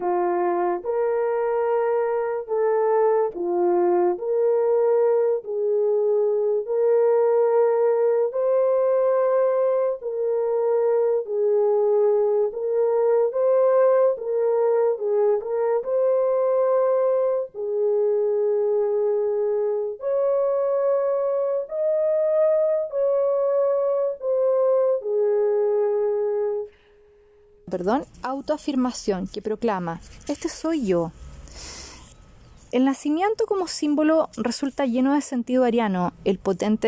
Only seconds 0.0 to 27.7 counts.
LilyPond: \new Staff \with { instrumentName = "horn" } { \time 4/4 \tempo 4 = 72 f'4 ais'2 a'4 | f'4 ais'4. gis'4. | ais'2 c''2 | ais'4. gis'4. ais'4 |
c''4 ais'4 gis'8 ais'8 c''4~ | c''4 gis'2. | cis''2 dis''4. cis''8~ | cis''4 c''4 gis'2 | }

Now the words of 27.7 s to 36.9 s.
perdón, autoafirmación que proclama, este soy yo, el nacimiento como símbolo resulta lleno de sentido ariano, el potente